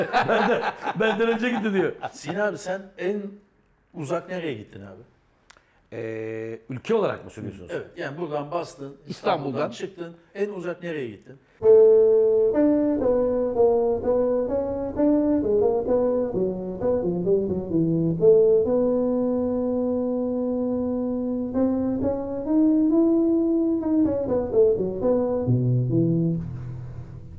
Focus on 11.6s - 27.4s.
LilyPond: \new Staff \with { instrumentName = "tuba" } { \time 4/4 \tempo 4 = 130 a2 d'4 b4~ | b16 ais4 b4 cis'4 d'8.~ | d'16 gis8 ais8 b4 fis4 b8 f16~ | f16 g8 fis8 e4 a4 b8.~ |
b1~ | b4. c'4 cis'4 dis'8~ | dis'8 e'2 dis'8 cis'8 b8 | a8 fis8 b4 b,4 e4 | }